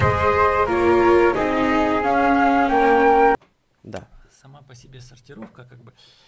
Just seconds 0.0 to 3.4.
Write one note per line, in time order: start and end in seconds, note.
0.00 0.66 G#3
0.00 0.67 G#4
0.00 0.66 C5
0.00 0.67 D#5
0.66 1.34 A#3
0.66 1.34 F4
0.66 1.33 A#4
0.66 1.34 C#5
1.33 2.04 C4
1.33 2.01 D#4
1.33 2.68 G#4
1.33 2.02 D#5
2.02 3.35 C#4
2.02 2.68 C#4
2.02 2.68 F5
2.68 3.35 A#3
2.68 3.35 A#4
2.68 3.35 G5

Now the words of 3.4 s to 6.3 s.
Да. Сама по себе сортировка, как бы,